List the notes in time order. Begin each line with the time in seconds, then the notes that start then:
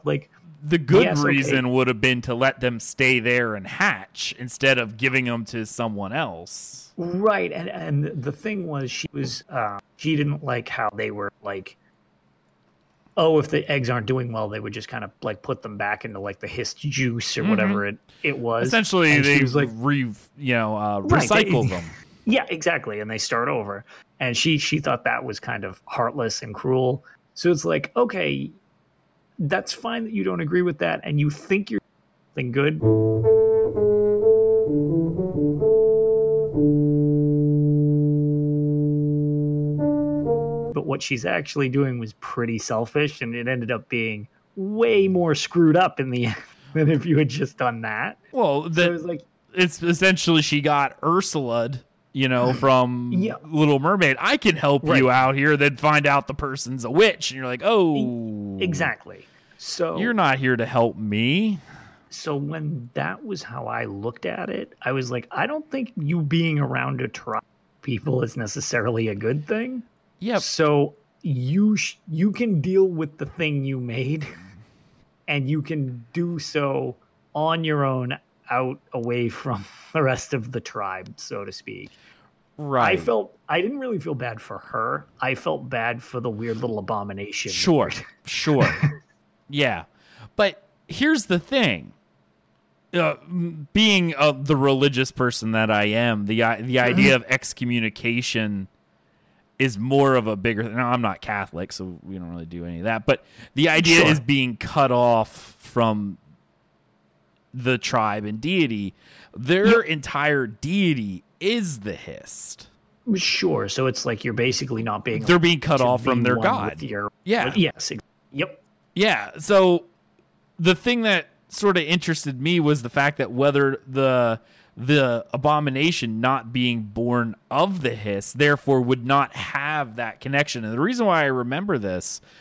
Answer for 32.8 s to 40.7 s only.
32.81 A2
33.22 A3
33.74 G#3
34.20 A3
34.66 D3
34.88 E3
35.16 F#3
35.34 D3
35.59 A3
36.53 D3
39.78 D4
40.25 A#3